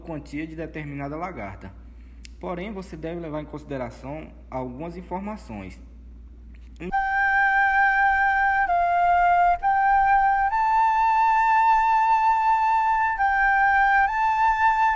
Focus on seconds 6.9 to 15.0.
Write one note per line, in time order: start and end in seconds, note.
6.90 8.67 G5
8.67 9.56 F5
9.61 10.49 G5
10.49 13.18 A5
13.18 14.07 G5
14.07 14.95 A5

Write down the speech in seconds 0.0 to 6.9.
quantia de determinada lagarta. Porém, você deve levar em consideração algumas informações. Em